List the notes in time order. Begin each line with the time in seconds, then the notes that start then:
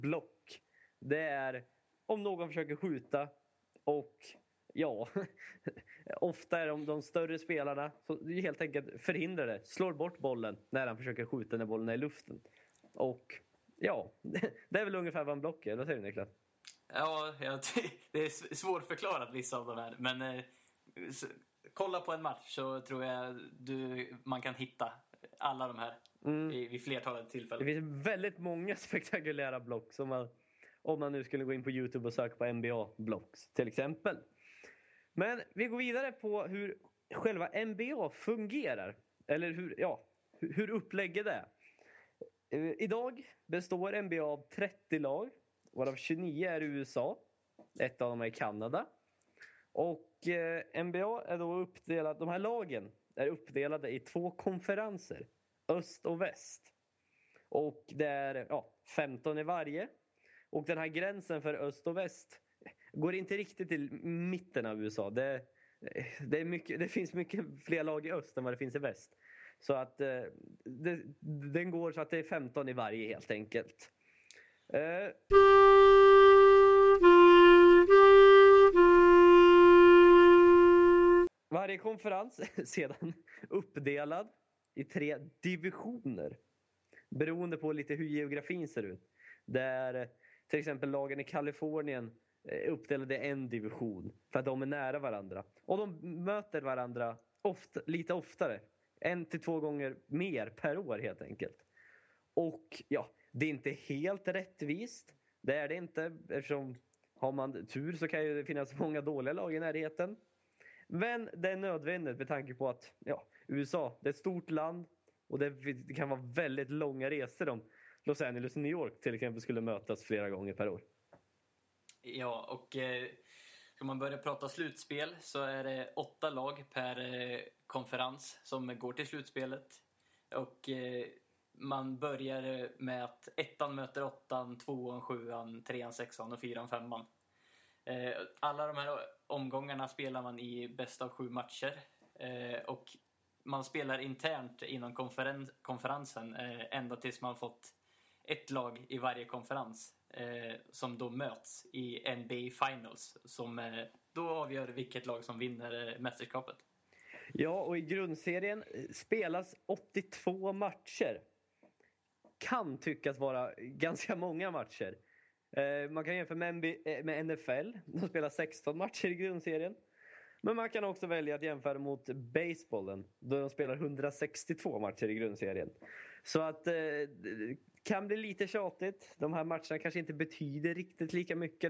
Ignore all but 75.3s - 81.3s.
75.31 G4
77.00 F4
77.86 G4
78.72 F4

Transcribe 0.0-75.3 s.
block. Det är om någon försöker skjuta och Ja, ofta är de de större spelarna som helt enkelt förhindrar det. Slår bort bollen när han försöker skjuta när bollen är i luften. Och ja, det är väl ungefär vad en block är. Vad säger du Niklas? Ja, det är svårförklarat vissa av de här. Men eh, kolla på en match så tror jag du, man kan hitta alla de här mm. vid flertalet tillfällen. Det finns väldigt många spektakulära block som man, om man nu skulle gå in på Youtube och söka på NBA-blocks till exempel. Men vi går vidare på hur själva NBA fungerar. Eller hur, ja, hur upplägget är. Eh, idag består NBA av 30 lag, varav 29 är i USA. Ett av dem är i Kanada. Och eh, NBA är då uppdelad, de här lagen är uppdelade i två konferenser. Öst och väst. Och det är ja, 15 i varje. Och den här gränsen för öst och väst går inte riktigt till mitten av USA. Det, eh, det, är mycket, det finns mycket fler lag i öst än vad det finns i väst. Så att eh, det, den går så att det är 15 i varje helt enkelt. Eh,